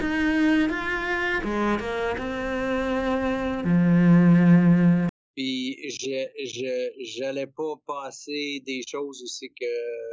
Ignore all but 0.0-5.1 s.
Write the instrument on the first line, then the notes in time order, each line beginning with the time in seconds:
cello
0.00 D#4
0.69 F4
1.43 G#3
1.79 A#3
2.18 C4
3.64 F3